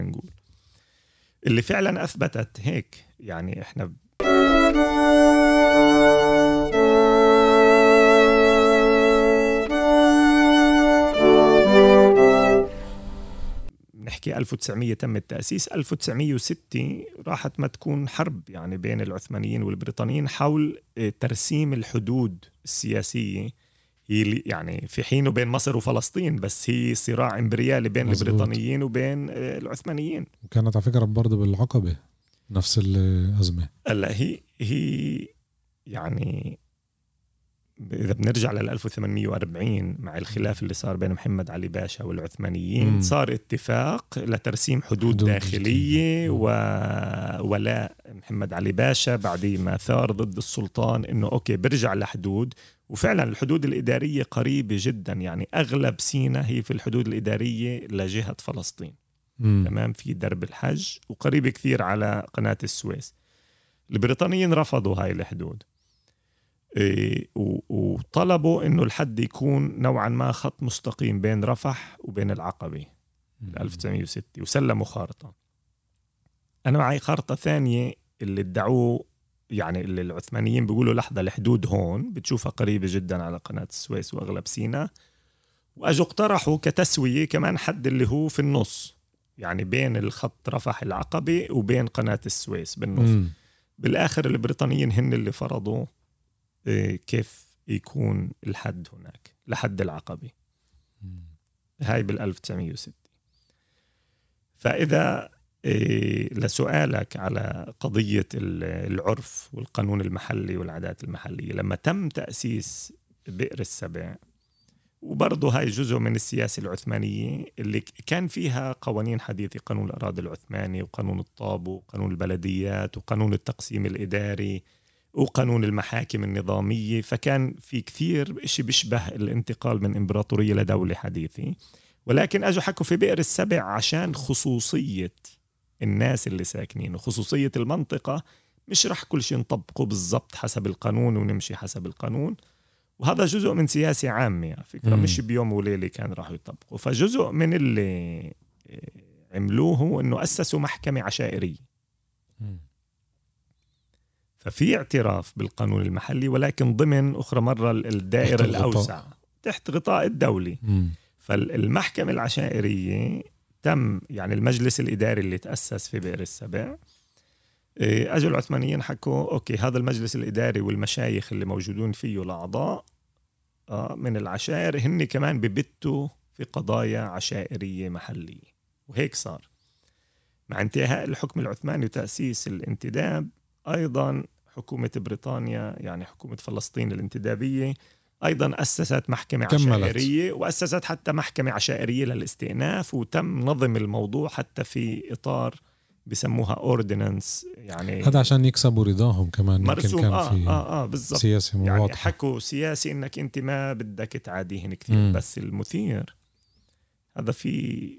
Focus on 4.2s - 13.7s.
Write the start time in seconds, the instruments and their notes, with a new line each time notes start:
4.20 bassoon C#4, horn F#4, saxophone A4, violin E5
4.49 horn E4
4.72 horn D4, bassoon D4, violin F#5
5.72 bassoon D3
6.70 bassoon A3, horn C#4, violin E5
9.67 bassoon D4, horn D4, violin F#5
11.13 bassoon D3, horn A3, saxophone F#4, violin D5
11.63 bassoon G3, horn B3
11.70 saxophone G4
12.14 bassoon C3, horn G3, violin E5